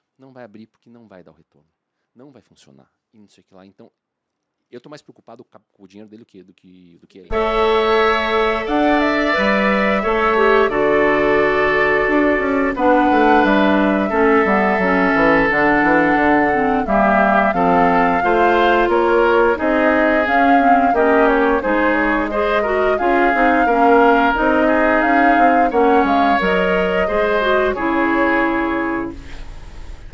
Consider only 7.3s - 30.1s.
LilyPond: <<
  \new Staff \with { instrumentName = "flute" } { \time 4/4 \tempo 4 = 88 e''2 fis''8 e''4.~ | e''4 d''2. | fis''4 e''2. | fis''2 e''4 f''4~ |
f''4 cis''4 dis''4 f''4 | dis''8 cis''8 c''8 cis''8 dis''4 f''4~ | f''4 dis''4 f''4 fis''8 f''8 | dis''2 cis''2 | }
  \new Staff \with { instrumentName = "oboe" } { \time 4/4 cis''2 d''2 | cis''4 a'2. | b'2 a'2~ | a'2 g'4 a'4 |
c''4 ais'4 gis'2 | g'4 gis'4 c''8 ais'8 gis'4 | ais'4. gis'4. cis''4~ | cis''4 c''4 gis'2 | }
  \new Staff \with { instrumentName = "clarinet" } { \time 4/4 a'2. b'4 | a'8 g'8 fis'2. | d'2 cis'8 b8 cis'4 | d'4. c'8 ais4 c'4 |
f'2 dis'4 cis'8 c'8 | cis'4 dis'4 gis'8 fis'8 f'8 dis'8 | cis'4 dis'2 cis'4 | ais'4 gis'8 fis'8 e'2 | }
  \new Staff \with { instrumentName = "bassoon" } { \time 4/4 a2 d'4 g4 | a4 d2 d'8 cis'8 | b8 a8 g4 a8 g8 fis8 e8 | d8 e8 d4 g4 f4 |
a4 ais4 c'4 cis'4 | ais4 gis2 cis'8 c'8 | ais4 c'4 cis'8 c'8 ais8 gis8 | fis4 gis4 cis2 | }
>>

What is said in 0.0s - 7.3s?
Não vai abrir porque não vai dar o retorno. Não vai funcionar. E não sei o que lá. Então, eu estou mais preocupado com o dinheiro dele do que, do que, do que, ele,